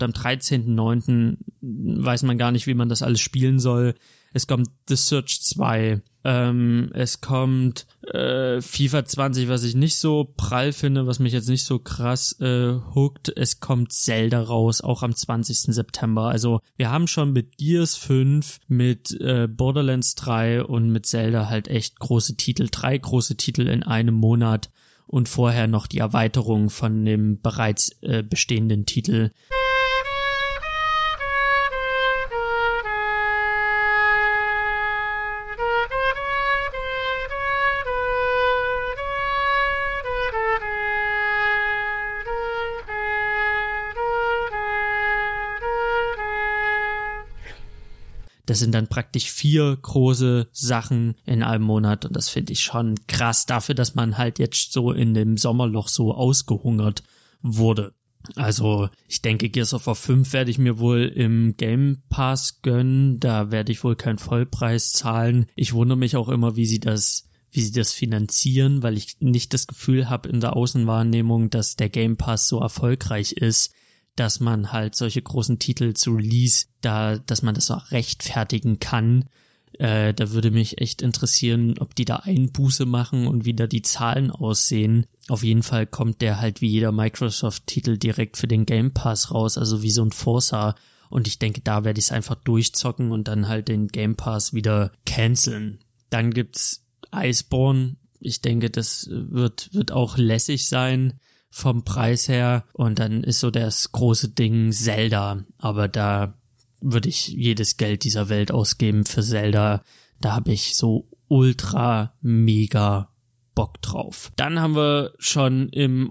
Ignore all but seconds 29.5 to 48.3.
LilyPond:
\new Staff \with { instrumentName = "oboe" } { \time 4/4 \tempo 4 = 108 c''4 cis''4 dis''4 cis''4 | c''4 ais'4 gis'2~ | gis'2. ais'8 c''8 | cis''4 c''4 cis''4 b'4~ |
b'4 cis''2 b'8 a'8 | gis'2. ais'4 | gis'2 ais'4 gis'4~ | gis'4 ais'4 gis'2 | }